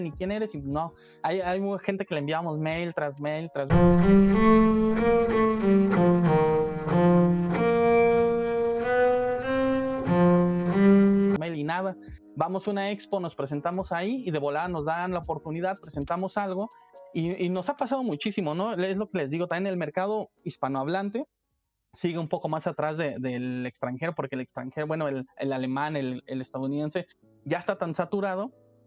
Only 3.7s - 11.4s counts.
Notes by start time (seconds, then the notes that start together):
3.70 F3
4.02 G3
4.34 A3
4.98 A#3
5.31 A3
5.61 G3
5.95 F3
6.26 D#3
6.90 F3
7.56 A#3
8.83 B3
9.42 C4
10.07 F3
10.72 G3